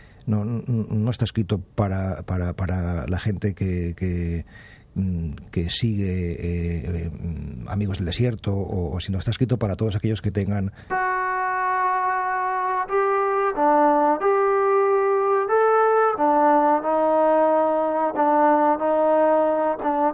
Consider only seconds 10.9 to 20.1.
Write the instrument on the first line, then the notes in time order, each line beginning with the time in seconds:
trombone
10.90 F#4
12.88 G4
13.55 D4
14.20 G4
15.48 A4
16.17 D4
16.82 D#4
18.15 D4
18.79 D#4
19.82 D4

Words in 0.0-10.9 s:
no, no está escrito para, para, para la gente que, que, mm, sigue eh, mm, Amigos del Desierto, o, está escrito para todos aquellos que tengan